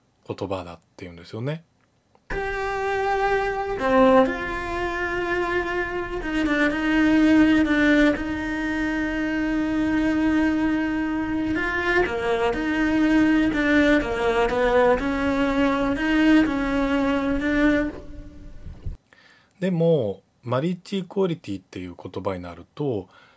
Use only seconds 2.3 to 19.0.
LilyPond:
\new Staff \with { instrumentName = "cello" } { \time 4/4 \tempo 4 = 123 g'2. c'4 | f'1 | dis'8 d'8 dis'2 d'4 | dis'1~ |
dis'2. f'4 | ais4 dis'2 d'4 | ais4 b4 cis'2 | dis'4 cis'2 d'4 | }